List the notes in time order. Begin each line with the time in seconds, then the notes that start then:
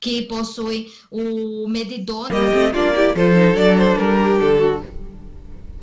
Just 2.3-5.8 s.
2.30 G3 A#3 G4 D#5
2.52 A3 C4
2.73 A#3 D4 F4 D5
2.94 E4 G4
3.15 F3 F4 A4 C5
3.34 D#4
3.54 F#3 D4 D5
3.77 C5
3.98 G3 A#4
4.21 G4
4.40 D3 A4
4.58 F#4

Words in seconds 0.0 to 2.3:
que possui o medidor